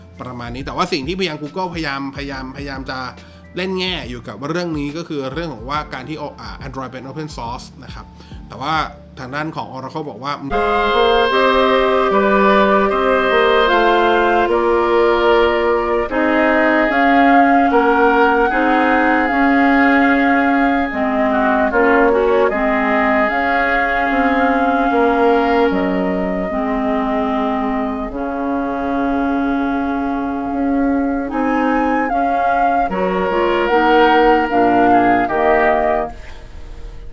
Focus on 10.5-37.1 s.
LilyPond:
<<
  \new Staff \with { instrumentName = "flute" } { \time 4/4 \tempo 4 = 75 f''4 dis''4 d''4 dis''4 | f''4 d''2 dis''4 | f''4 fis''2 f''4~ | f''4 dis''4 cis''4 dis''4 |
f''2. dis''4~ | dis''2 f''2~ | f''2 gis''4 f''4 | cis''4 fis''4 f''4 dis''4 | }
  \new Staff \with { instrumentName = "oboe" } { \time 4/4 c''2 b'4 c''4~ | c''4 ais'2 gis'4~ | gis'4 ais'4 gis'2~ | gis'4. fis'8 f'8 cis'8 gis'4~ |
gis'2 ais'2 | gis'1~ | gis'1 | ais'2~ ais'8 gis'8 g'4 | }
  \new Staff \with { instrumentName = "clarinet" } { \time 4/4 gis'4 g'2. | f'2. dis'4 | cis'2 dis'4 cis'4~ | cis'4 c'4 cis'8 fis'8 c'4 |
cis'1 | c'2 cis'2~ | cis'2 dis'4 cis'4 | fis'8 f'8 dis'4 d'4 ais4 | }
  \new Staff \with { instrumentName = "bassoon" } { \time 4/4 gis8 ais8 c'4 g4 c'8 ais8 | a4 ais2 c'4 | cis'4 ais4 c'4 cis'4~ | cis'4 gis4 ais4 gis4 |
cis'4 c'4 ais4 fis4 | gis2 cis2~ | cis4 cis'4 c'4 cis'4 | fis8 gis8 ais4 ais,4 dis4 | }
>>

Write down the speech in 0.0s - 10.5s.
ประมาณนี้แต่ว่าสิ่งที่พยายาม Google พยายามพยายามพยายามจะ เล่นแง่อยู่กับเรื่องนี้ก็คือเรื่องของว่าการที่ Android เป็น Open Source นะครับ แต่ว่า ทางด้านของ Oracle บอกว่า